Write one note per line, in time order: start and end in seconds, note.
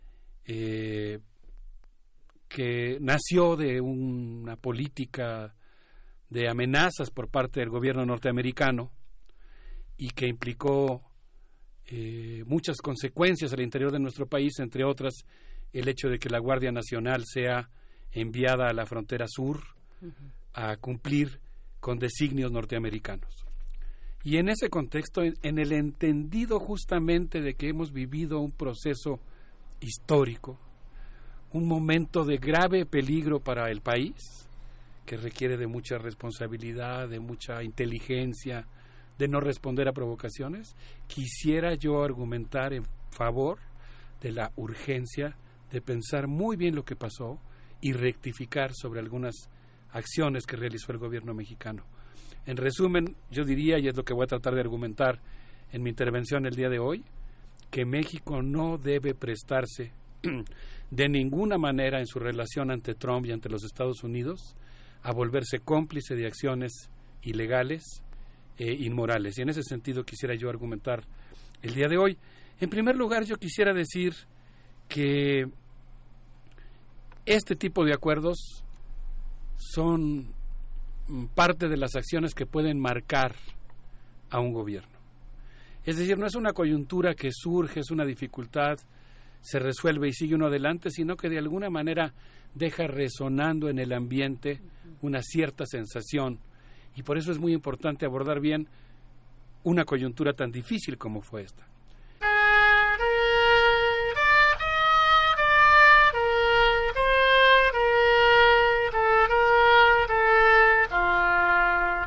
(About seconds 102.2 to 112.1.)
102.21 102.99 G#4
102.99 104.15 A#4
104.15 104.54 D5
104.59 105.36 D#5
105.36 106.13 D5
106.13 106.92 A#4
106.95 107.73 C5
107.73 108.91 A#4
108.92 109.28 A4
109.28 110.07 A#4
110.08 110.87 A4
110.91 112.07 F4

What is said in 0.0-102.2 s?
eh, que nació de una política de amenazas por parte del gobierno norteamericano y que implicó eh, muchas consecuencias al interior de nuestro país, entre otras el hecho de que la Guardia Nacional sea enviada a la frontera sur a cumplir con designios norteamericanos. Y en ese contexto, en el entendido justamente de que hemos vivido un proceso histórico, un momento de grave peligro para el país, que requiere de mucha responsabilidad, de mucha inteligencia, de no responder a provocaciones, quisiera yo argumentar en favor de la urgencia de pensar muy bien lo que pasó y rectificar sobre algunas acciones que realizó el gobierno mexicano. En resumen, yo diría, y es lo que voy a tratar de argumentar en mi intervención el día de hoy, que México no debe prestarse de ninguna manera en su relación ante Trump y ante los Estados Unidos a volverse cómplice de acciones ilegales e inmorales. Y en ese sentido quisiera yo argumentar el día de hoy. En primer lugar, yo quisiera decir que este tipo de acuerdos son parte de las acciones que pueden marcar a un gobierno. Es decir, no es una coyuntura que surge, es una dificultad se resuelve y sigue uno adelante, sino que de alguna manera deja resonando en el ambiente una cierta sensación. Y por eso es muy importante abordar bien una coyuntura tan difícil como fue esta.